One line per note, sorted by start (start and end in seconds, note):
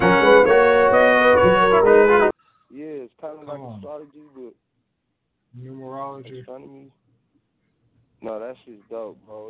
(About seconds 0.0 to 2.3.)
0.00 0.20 F#3
0.00 0.45 C#4
0.00 0.23 A#4
0.00 0.45 F#5
0.20 0.43 G#3
0.20 0.46 B4
0.45 0.90 A#3
0.45 1.71 F#4
0.45 0.91 C#5
0.45 1.15 C#5
0.90 1.36 B3
0.90 1.36 D#5
1.18 1.60 B4
1.36 1.82 C#5
1.43 1.81 F#3
1.60 2.05 A#4
1.71 1.82 E4
1.81 2.27 G#3
1.81 2.08 D#4
1.81 2.31 B4
2.05 2.20 F4
2.05 2.16 G#4
2.20 2.31 D#4
2.20 2.31 F#4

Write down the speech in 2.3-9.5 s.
yeah, it's kind of Come like on. astrology, but Numerology. astronomy. No, that shit's dope, bro.